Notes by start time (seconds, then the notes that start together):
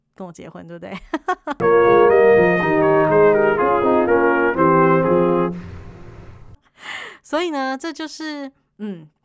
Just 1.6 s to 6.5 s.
1.60 A#3 F4 C#5
1.85 G#3
2.09 G3 A#4 D#5
2.37 F3
2.59 D#3 D#4 G4
2.81 C#5
3.08 G#3 G#4 C5
3.32 G4 A#4
3.56 C#4 F4 G#4
3.82 C4 D#4
4.06 A#3 C#4 A#4
4.53 E3 C4 G4 C5
5.03 F3 F4 G#4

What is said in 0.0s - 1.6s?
跟我结婚，对不对？